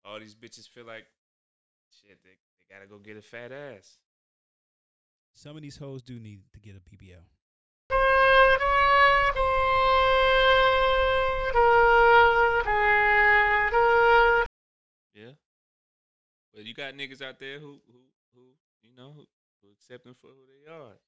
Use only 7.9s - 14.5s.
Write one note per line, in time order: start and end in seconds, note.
7.90 8.59 C5
8.59 9.32 C#5
9.35 11.54 C5
11.54 12.63 A#4
12.65 13.71 G#4
13.71 14.45 A#4